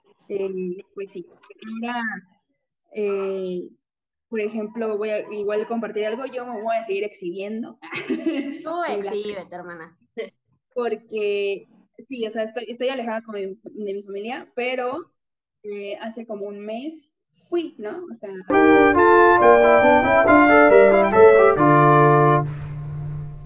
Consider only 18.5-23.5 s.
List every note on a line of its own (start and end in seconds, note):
18.50 18.74 D#4
18.50 18.93 G4
18.50 18.94 A#4
18.50 18.96 G5
18.74 18.96 D4
18.94 19.59 F4
18.94 19.39 F4
18.94 19.36 A4
18.94 19.40 A5
19.36 19.81 A#3
19.36 20.02 D5
19.36 20.26 G5
19.63 19.82 E4
19.81 20.03 B3
19.81 20.03 D4
20.02 20.25 C#4
20.02 20.25 E4
20.02 20.45 E5
20.26 20.69 D4
20.26 20.48 F4
20.26 20.70 F5
20.46 20.69 A4
20.46 21.11 D5
20.69 21.12 G3
20.69 20.91 A#4
20.69 20.92 E5
20.91 21.11 E4
20.91 21.03 F5
21.03 21.12 G5
21.11 21.56 A3
21.11 21.33 A4
21.11 21.56 C#5
21.11 21.55 E5
21.37 21.58 G4
21.56 22.43 D3
21.56 22.45 F4
21.56 22.45 A4
21.56 22.43 D5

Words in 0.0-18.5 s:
eh, pues sí, ahora, eh, por ejemplo, voy a igual compartir algo, yo me voy a seguir exhibiendo. Tú exhibete, hermana. Porque, sí, o sea, estoy, estoy alejada de mi familia, pero eh, hace como un mes fui, ¿no? O sea,